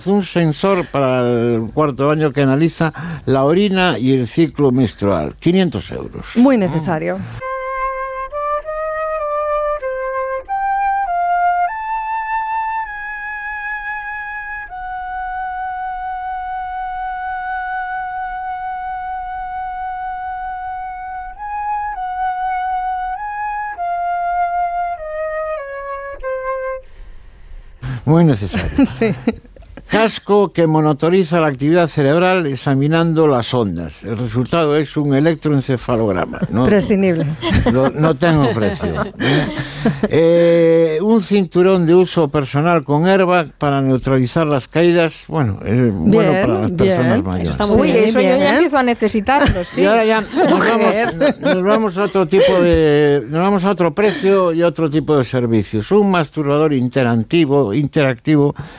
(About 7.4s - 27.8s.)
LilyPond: \new Staff \with { instrumentName = "flute" } { \time 4/4 \tempo 4 = 99 c''4. d''8 dis''4 d''4 | c''4 g''4 f''4 a''4~ | a''4 gis''2. | fis''1~ |
fis''1~ | fis''2. gis''4 | fis''2 gis''4 f''4~ | f''4 dis''4 cis''4 c''4 | }